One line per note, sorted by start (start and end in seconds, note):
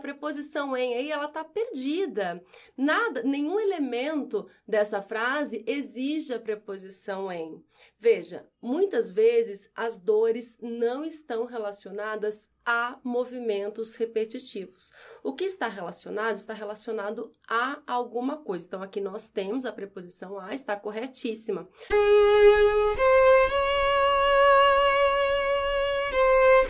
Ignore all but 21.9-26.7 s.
21.90 22.95 G#4
22.97 23.50 C5
23.50 26.12 C#5
26.12 26.65 C5